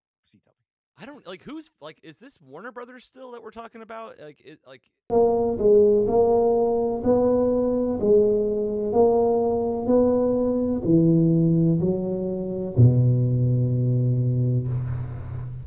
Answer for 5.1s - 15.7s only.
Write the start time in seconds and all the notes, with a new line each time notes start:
5.10 A#3
5.58 G#3
6.07 A#3
7.03 B3
8.00 G#3
8.92 A#3
9.86 B3
10.84 E3
11.80 F#3
12.76 B2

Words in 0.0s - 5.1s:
CW? I don't like who's like. Is this Warner Brothers still that we're talking about? Like, it, like